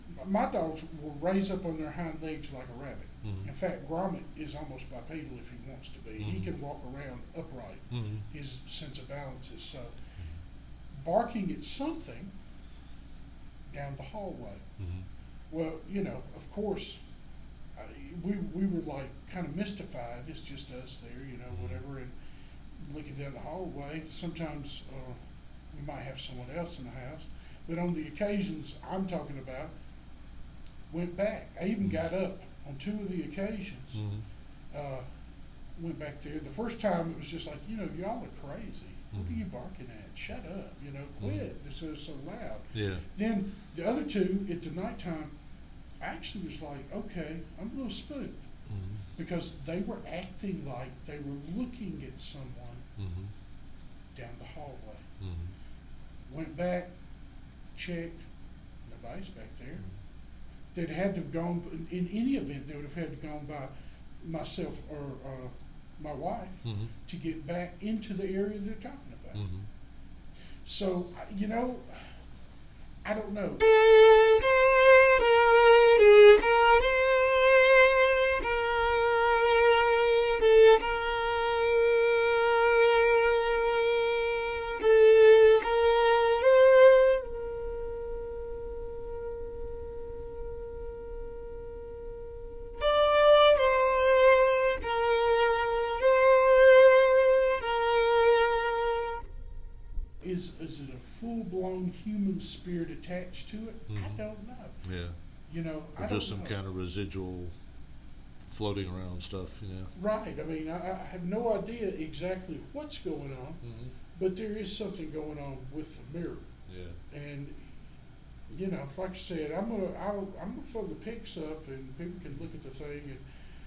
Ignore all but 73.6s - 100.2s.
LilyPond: \new Staff \with { instrumentName = "violin" } { \time 4/4 \tempo 4 = 75 a'4 c''4 ais'4 gis'8 ais'8 | c''2 ais'2~ | ais'8 a'8 ais'2.~ | ais'2 a'4 ais'4 |
c''4 ais'2.~ | ais'1 | d''4 c''4. ais'4. | c''2 ais'2 | }